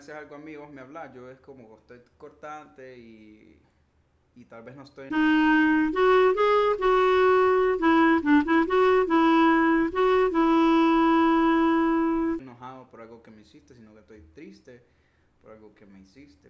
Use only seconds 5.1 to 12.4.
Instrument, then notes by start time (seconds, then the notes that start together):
clarinet
5.10 D#4
5.92 F#4
6.34 G#4
6.78 F#4
7.79 E4
8.22 D4
8.44 E4
8.66 F#4
9.06 E4
9.92 F#4
10.31 E4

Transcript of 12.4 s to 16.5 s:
enojado por algo que me hiciste, sino que estoy triste por algo que me hiciste,